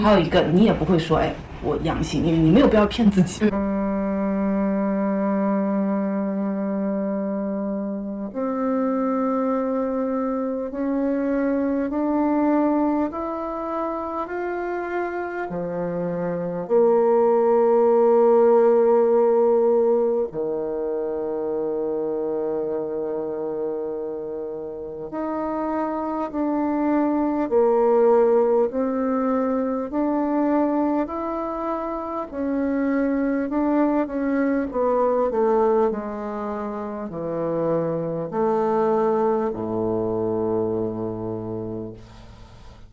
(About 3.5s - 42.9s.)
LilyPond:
\new Staff \with { instrumentName = "bassoon" } { \time 4/4 \tempo 4 = 50 g1 | c'2 cis'4 d'4 | e'4 f'4 f4 ais4~ | ais2 dis2~ |
dis2 dis'4 d'4 | ais4 c'4 d'4 e'4 | cis'4 d'8 cis'8 b8 a8 gis4 | e4 a4 a,2 | }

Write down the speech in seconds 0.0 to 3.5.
还有一个，你也不会说，哎。我阳性，因为你没有必要骗自己。